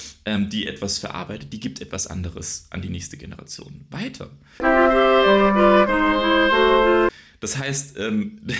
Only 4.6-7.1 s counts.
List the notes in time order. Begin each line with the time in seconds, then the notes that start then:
4.60 C4 E4 G4 E5
4.73 F4
4.89 G4 C5
5.22 G3 D5
5.54 F4 B4
5.85 G#3 D#4 C5
6.19 E4
6.50 A3 F#4
6.82 F4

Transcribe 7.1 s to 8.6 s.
Das heißt, ähm,